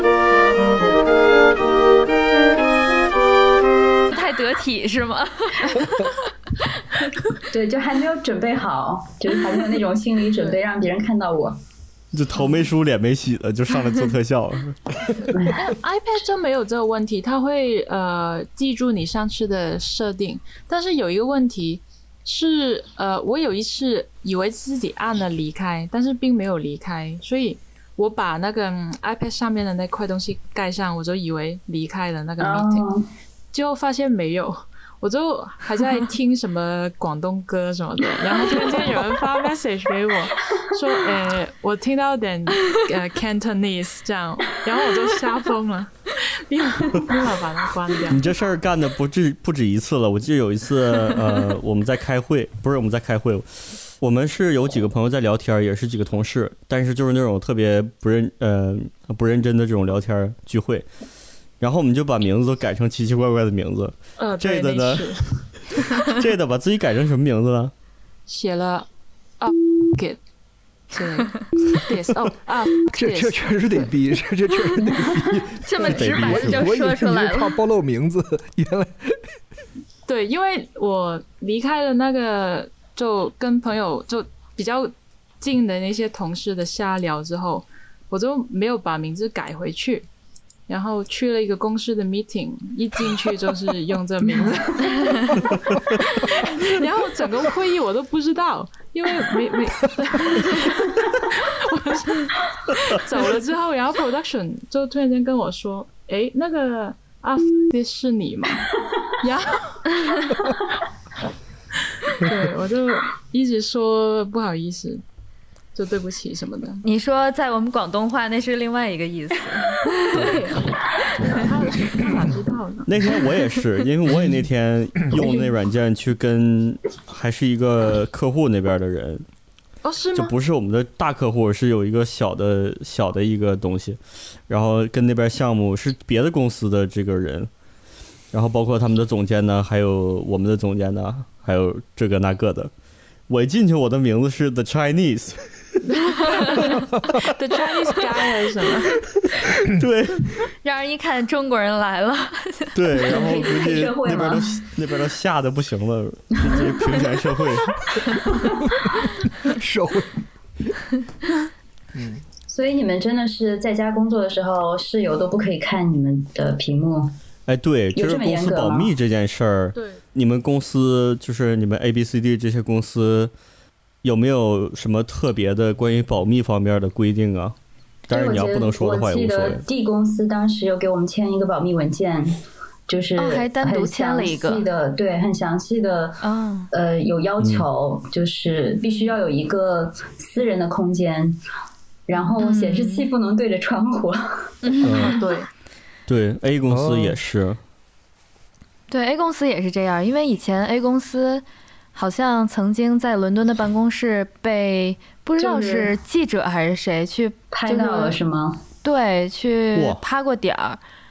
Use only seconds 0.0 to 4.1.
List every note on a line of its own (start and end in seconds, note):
0.00 0.27 A#3
0.00 0.51 F4
0.00 0.78 A#4
0.00 0.54 D5
0.30 0.55 G#3
0.52 0.78 G3
0.52 0.78 A#3
0.52 1.05 D#5
0.78 0.91 F3
0.78 1.30 D#4
0.78 0.91 G#4
0.91 1.04 D#3
0.91 1.05 G4
1.04 1.55 A#3
1.04 1.56 G#4
1.04 1.54 F5
1.30 1.55 D4
1.54 2.06 D#3
1.54 2.07 A#3
1.54 2.06 G4
1.54 2.06 D#5
2.06 2.32 D#4
2.06 2.84 D#4
2.06 2.57 A#4
2.06 2.57 G5
2.32 2.56 D4
2.56 3.07 C4
2.56 3.08 G#5
2.63 3.10 D#5
2.87 3.12 F4
3.10 3.59 B3
3.10 4.11 G4
3.10 3.61 D5
3.10 3.62 G5
3.59 4.10 C4
3.59 4.11 C5
3.59 4.11 D#5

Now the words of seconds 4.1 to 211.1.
太得体是吗？对，就还没有准备好，就是还没有那种心理准备让别人看到我。就头没梳脸没洗的就上来做特效了，iPad 就没有这个问题，它会呃记住你上次的设定，但是有一个问题 是呃，我有一次以为自己按了离开，但是并没有离开，所以 我把那个、嗯 iPad 上面的那块东西盖上，我就以为离开了那个 meeting，、哦，结果发现没有。我就还在听什么广东歌什么的， 然后突然间有人发 message 给我，说，呃，我听到点 呃 Cantonese 这样，然后我就吓疯了，立马立马把它关掉。你这事儿干的不止不止一次了。我记得有一次，呃，我们在开会，不是我们在开会，我们是有几个朋友在聊天，也是几个同事，但是就是那种特别不认呃不认真的这种聊天聚会。然后我们就把名字都改成奇奇怪怪的名字。呃，这个呢这个把自己改成什么名字了？写了啊啊这这确实得逼，这这确实得逼。这么直白得逼的就说出来了。怕暴露名字，原来对，因为我离开了那个，就跟朋友就比较近的那些同事的瞎聊之后，我就没有把名字改回去，然后去了一个公司的 meeting，一进去就是用这名字，然后整个会议我都不知道，因为没没，我是 走了之后，然后 production 就突然间跟我说，哎，那个 啊，这是你吗？然后对我就一直说不好意思，就对不起什么的。你说在我们广东话那是另外一个意思。对，他他哪知道呢？那天我也是，因为我也那天用那软件去跟还是一个客户那边的人，哦，是就？不是我们的大客户，是有一个小的小的一个东西，然后跟那边项目是别的公司的这个人，然后包括他们的总监呢，还有我们的总监呢，还有这个那个的。我一进去，我的名字是 The Chinese，The Chinese guy 还是什么？对让人一看中国人来了，对，然后估黑计社会那边都那边都吓得不行了，这这平权社会。社会嗯所以你们真的是在家工作的时候，室友都不可以看你们的屏幕。哎，对，就是公司保密这件事儿，对，你们公司就是你们 A、B、C、D 这些公司 有没有什么特别的关于保密方面的规定啊？但是你要不能说的话我记得也无所谓。D 公司当时有给我们签一个保密文件，就是哦还单独签了一个详细的，对，很详细的，嗯呃，有要求，就是必须要有一个私人的空间，然后显示器不能对着窗户。嗯，对，对，A 公司哦也是，对，A 公司也是这样，因为以前 A 公司 好像曾经在伦敦的办公室被不知道是是记者还是谁去拍到了是吗？对去趴过点儿。